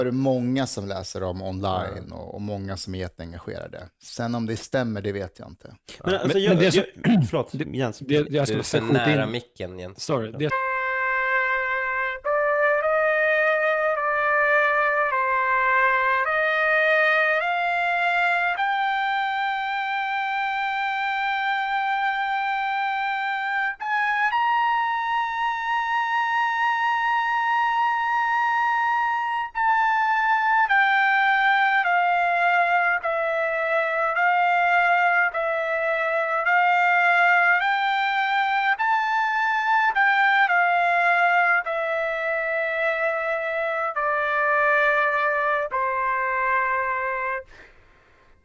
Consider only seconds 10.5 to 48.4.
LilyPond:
\new Staff \with { instrumentName = "trumpet" } { \time 4/4 \tempo 4 = 52 c''4. d''8 dis''4 d''4 | c''4 dis''4 f''4 g''4~ | g''2.~ g''8 gis''8 | ais''1~ |
ais''8 a''4 g''4 f''4 e''8~ | e''8 f''4 e''4 f''4 g''8~ | g''8 a''4 g''8 f''4 e''4~ | e''4 d''4. c''4. | }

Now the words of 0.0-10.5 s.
det många som läser dem online och, och många som är jätteengagerade. Sen om det stämmer, det vet jag inte. Men, alltså, Men- jag, men det som- jag, förlåt, Jens. Det, jag Du är nära in, micken, Jens. sorry, det